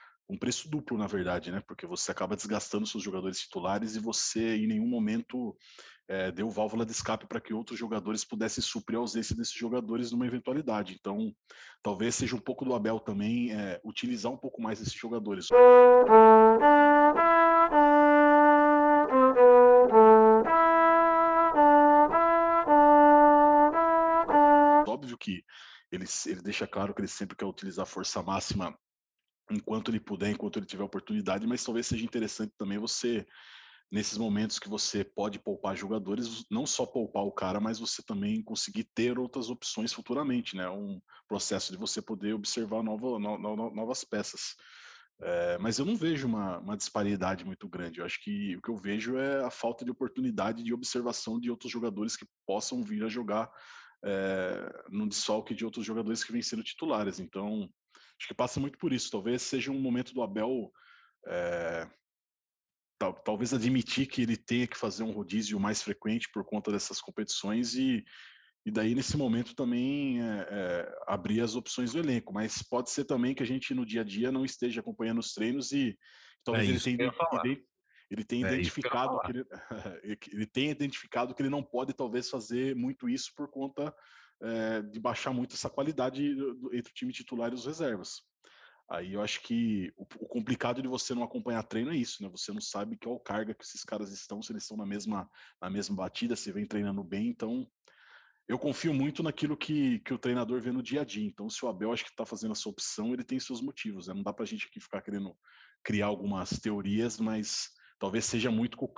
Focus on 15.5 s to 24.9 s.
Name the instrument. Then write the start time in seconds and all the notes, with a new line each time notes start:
trombone
15.51 B3
16.06 A3
16.59 D4
17.16 E4
17.71 D4
19.09 C4
19.34 B3
19.89 A3
20.45 E4
21.54 D4
22.11 E4
22.66 D4
23.72 E4
24.31 D4